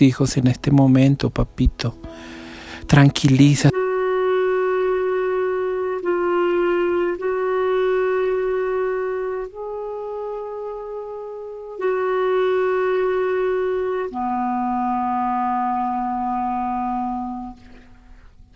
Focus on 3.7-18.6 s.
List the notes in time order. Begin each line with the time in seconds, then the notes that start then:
3.70 F#4
6.02 F4
7.18 F#4
9.47 G#4
11.78 F#4
14.10 B3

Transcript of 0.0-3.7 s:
hijos en este momento, papito. Tranquiliza